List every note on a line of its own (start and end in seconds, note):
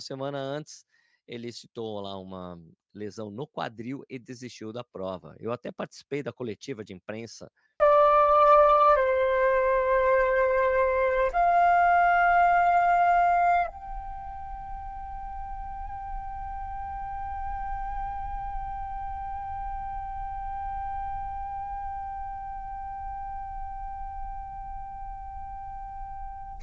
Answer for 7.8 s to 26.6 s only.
7.80 8.96 D5
8.96 11.31 C5
11.32 13.67 F5
13.67 26.61 G5